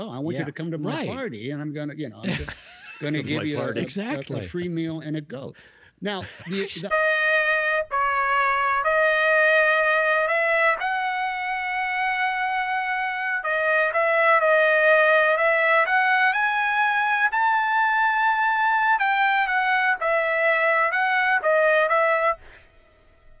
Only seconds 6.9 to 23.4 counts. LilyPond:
\new Staff \with { instrumentName = "trumpet" } { \time 4/4 \tempo 4 = 124 dis''2 cis''2 | dis''2. e''4 | fis''1~ | fis''4. dis''4 e''4 dis''8~ |
dis''4. e''4 fis''4 gis''8~ | gis''4. a''2~ a''8~ | a''4 g''4 fis''4 e''4~ | e''4 fis''4 dis''4 e''4 | }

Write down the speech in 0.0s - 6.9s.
Oh, I want you to come to my right. party, and I'm gonna, you know, I'm gonna give you a, exactly. a, a free meal and a goat. Now, the,